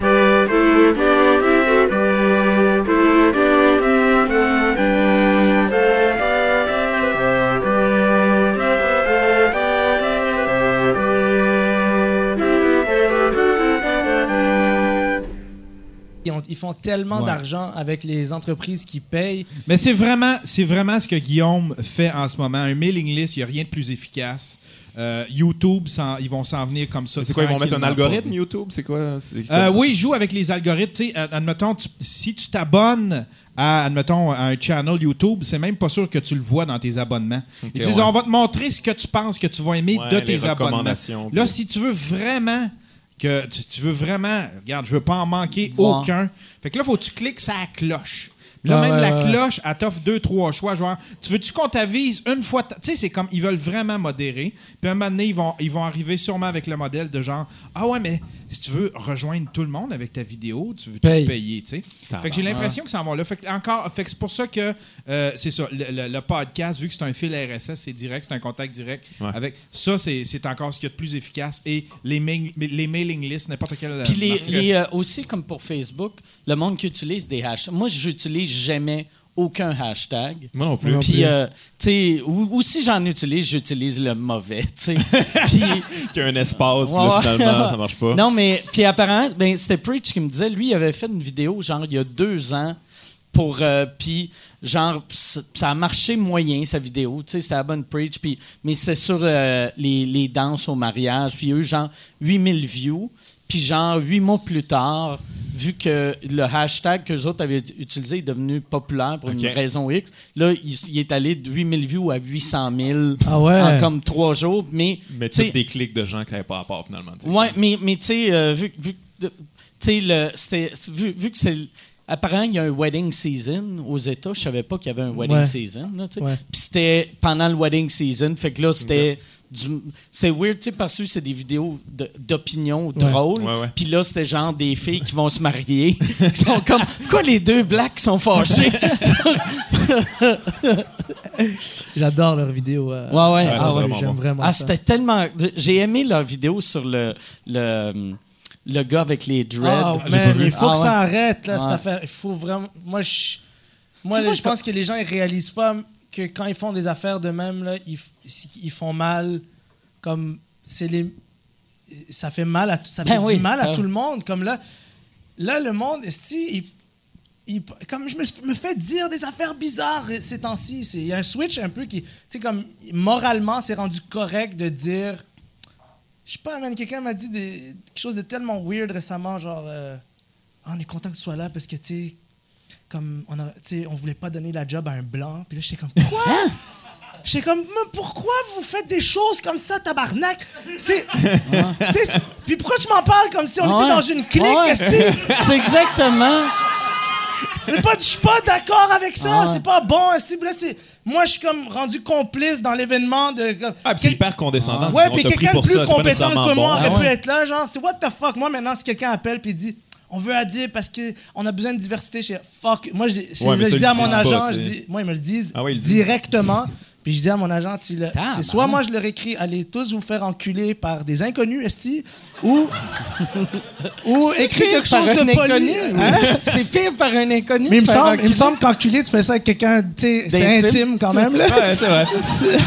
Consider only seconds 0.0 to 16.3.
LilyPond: <<
  \new Staff \with { instrumentName = "trumpet" } { \time 4/4 \tempo 4 = 126 d''4 c''4 d''4 e''4 | d''2 c''4 d''4 | e''4 fis''4 g''2 | f''2 e''2 |
d''2 e''4 f''4 | g''4 e''2 d''4~ | d''2 e''2 | fis''2 g''2 | }
  \new Staff \with { instrumentName = "clarinet" } { \time 4/4 b'4 a'4 g'4. a'8 | b'2 a'4 g'4~ | g'4 a'4 b'2 | c''4 d''4. c''16 b'16 c''4 |
b'2 c''2 | d''4. c''16 b'16 c''4 b'4~ | b'2 g'4 c''8 b'8 | a'4 d''8 c''8 b'2 | }
  \new Staff \with { instrumentName = "viola" } { \time 4/4 g'4 e'4 d'4 e'8 fis'8 | g'2 e'4 d'4 | c'2 d'2 | a'4 g'2.~ |
g'2. a'4 | g'1~ | g'2 e'4 a'8 g'8 | fis'8 e'8 d'2. | }
  \new Staff \with { instrumentName = "cello" } { \time 4/4 g4 a4 b4 c'4 | g2 a4 b4 | c'4 a4 g2 | a4 b4 c'4 c4 |
g2 c'8 b8 a4 | b4 c'4 c4 g4~ | g2 c'8 b8 a4 | d'8 c'8 b8 a8 g2 | }
>>